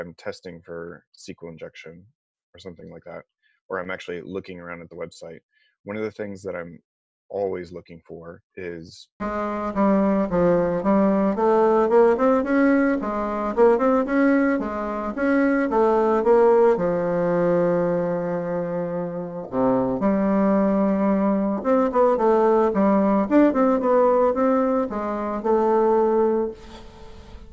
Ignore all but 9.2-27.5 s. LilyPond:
\new Staff \with { instrumentName = "bassoon" } { \time 4/4 \tempo 4 = 111 gis4 g4 f4 g4 | a4 ais8 c'8 cis'4 gis4 | ais8 c'8 cis'4 gis4 cis'4 | a4 ais4 f2~ |
f2. c4 | g2. c'8 b8 | a4 g4 d'8 c'8 b4 | c'4 gis4 a2 | }